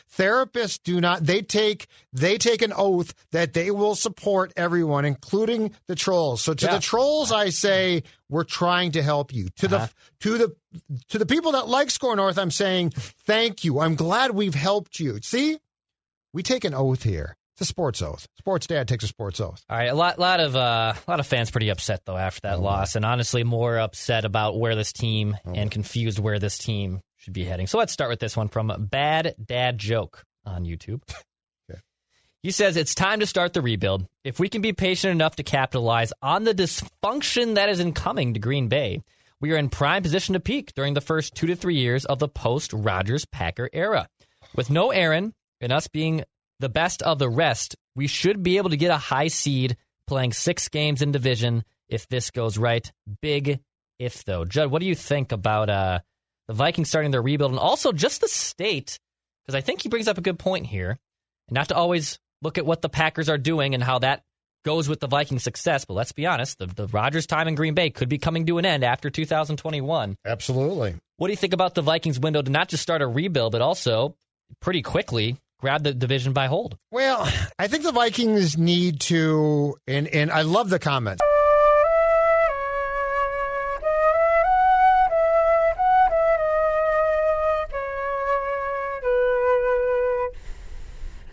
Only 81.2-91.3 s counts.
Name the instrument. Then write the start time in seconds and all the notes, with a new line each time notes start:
flute
81.20 D5
81.83 E5
82.48 C#5
83.81 D#5
84.12 E5
84.43 F#5
85.09 E5
85.76 F#5
86.09 E5
86.37 D#5
87.72 C#5
89.02 B4